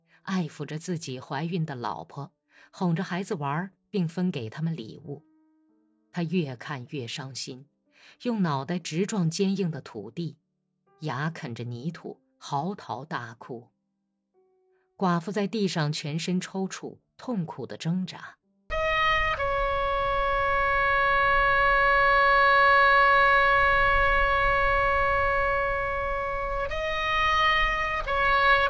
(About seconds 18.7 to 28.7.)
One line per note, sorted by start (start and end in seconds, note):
18.70 19.37 D#5
19.37 26.69 C#5
26.69 28.03 D#5
28.06 28.70 C#5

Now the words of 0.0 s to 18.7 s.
爱抚着自己怀孕的老婆，哄着孩子玩，并分给他们礼物。他越看越伤心，用脑袋直撞坚硬的土地，牙啃着泥土，嚎啕大哭。寡妇在地上全身抽搐，痛苦的挣扎，